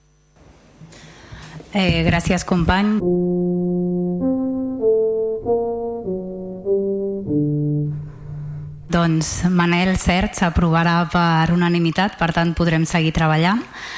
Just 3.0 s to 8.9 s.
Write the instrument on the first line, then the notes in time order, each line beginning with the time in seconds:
tuba
3.00 F3
4.19 C4
4.79 A3
5.45 A#3
6.04 F#3
6.64 G3
7.26 D3